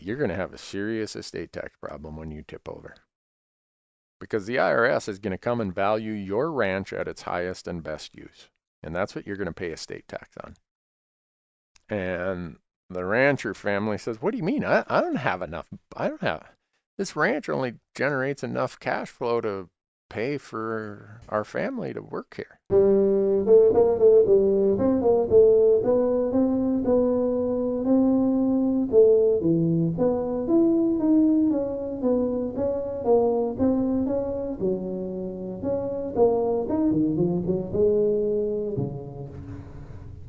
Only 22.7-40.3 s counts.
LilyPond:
\new Staff \with { instrumentName = "tuba" } { \time 4/4 \tempo 4 = 116 g4. a8 ais8 a8 g4 | c'8 ais8 a4 b4 c'4 | b2 c'2 | a4 e4 b4 e'4 |
dis'4 cis'4 b4 cis'4 | ais4 c'4 cis'4 fis4~ | fis4 cis'4 ais4 dis'8 dis8 | f8 fis8 gis2 cis4 | }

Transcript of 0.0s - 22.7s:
you're going to have a serious estate tax problem when you tip over. Because the IRS is going to come and value your ranch at its highest and best use. And that's what you're going to pay estate tax on. And the rancher family says, What do you mean? I, I don't have enough. I don't have. This ranch only generates enough cash flow to pay for our family to work here.